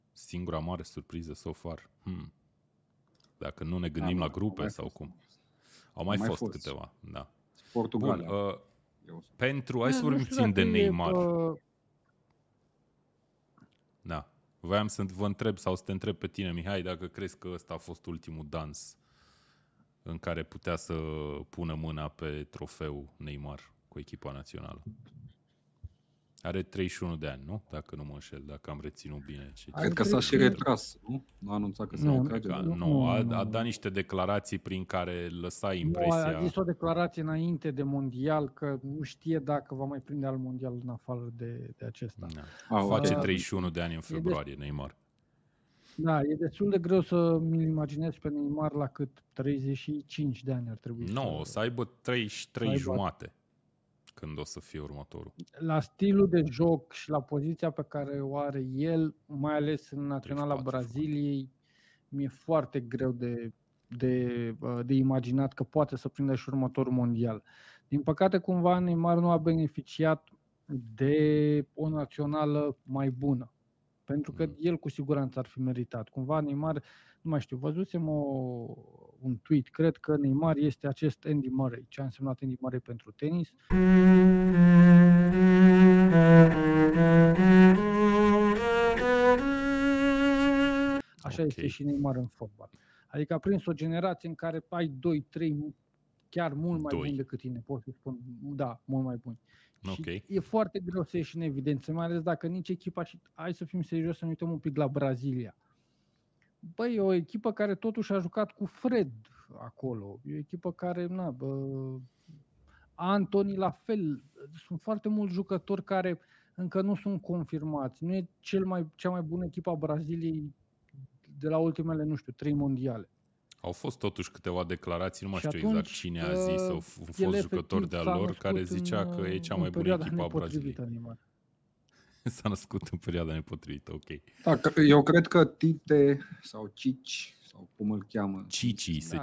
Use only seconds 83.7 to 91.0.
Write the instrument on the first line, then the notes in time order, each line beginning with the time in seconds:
cello
83.71 F#3
84.51 F3
85.31 F#3
86.10 E3
86.53 D#3
86.94 E3
87.37 F#3
87.75 G#3
88.56 A#3
89.00 B3
89.39 C#4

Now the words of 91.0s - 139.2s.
așa Ok. este și Neymar în fotbal. Adică a prins o generație în care ai 2, 3 chiar mult mai Doi. buni decât tine, pot să spun, da, mult mai buni. Ok. Și e foarte greu să ieși în evidență, mai ales dacă nici echipa, și hai să fim serioși, să ne uităm un pic la Brazilia. Băi, e o echipă care totuși a jucat cu Fred acolo. E o echipă care, na, bă, Antoni la fel. Sunt foarte mulți jucători care încă nu sunt confirmați. Nu e cel mai, cea mai bună echipă a Braziliei de la ultimele, nu știu, trei mondiale. Au fost totuși câteva declarații, nu mai Și știu atunci, exact cine a zis, au f- El fost efectiv jucători de-a s-a lor născut care zicea în, că e cea în mai bună perioada echipă a Braziliei. nepotrivită, Neymar. S-a născut în perioada nepotrivită, ok. Da, că- eu cred că Tite sau Cici sau cum îl cheamă, Cici se Da,